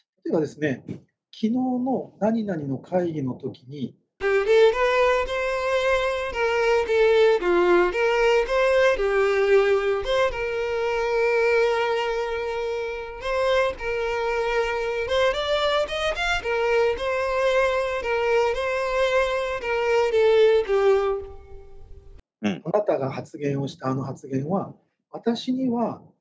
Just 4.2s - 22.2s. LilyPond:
\new Staff \with { instrumentName = "violin" } { \time 4/4 \tempo 4 = 113 g'8 a'8 b'4 c''2 | ais'4 a'4 f'4 ais'4 | c''4 g'2 c''8 ais'8~ | ais'1~ |
ais'4 c''4 ais'2~ | ais'8 c''8 d''4 dis''8 f''8 ais'4 | c''2 ais'4 c''4~ | c''4 ais'4 a'4 g'4 | }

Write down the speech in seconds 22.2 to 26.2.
うんあなたが発言をしたあの発言は、私には